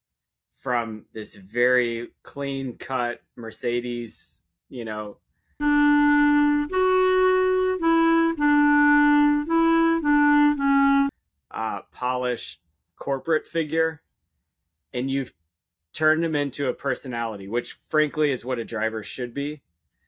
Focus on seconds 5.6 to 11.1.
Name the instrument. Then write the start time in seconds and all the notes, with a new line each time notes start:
clarinet
5.60 D4
6.69 F#4
7.78 E4
8.37 D4
9.46 E4
10.01 D4
10.55 C#4